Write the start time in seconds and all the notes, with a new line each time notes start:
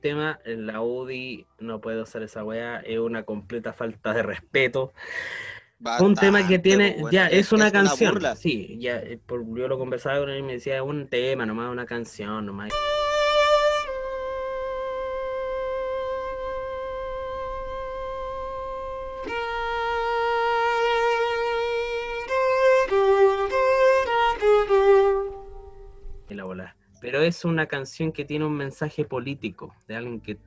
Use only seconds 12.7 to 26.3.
12.70 D5
13.86 C5
19.28 A#4
22.28 C5
22.89 G4
23.50 C5
24.06 A#4
24.40 G#4
24.68 G4